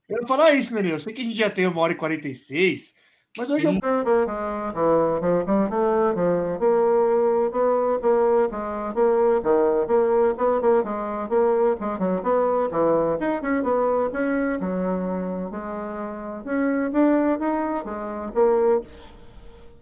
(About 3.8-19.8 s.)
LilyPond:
\new Staff \with { instrumentName = "bassoon" } { \time 4/4 \tempo 4 = 128 c'8 ais8 gis4 e4 f8 g8 | a4 f4 ais2 | b4 ais4 gis4 ais4 | dis4 ais4 b8 ais8 gis4 |
ais4 gis8 fis8 b4 e4 | dis'8 cis'8 b4 cis'4 fis4~ | fis4 gis2 cis'4 | d'4 dis'4 gis4 ais4 | }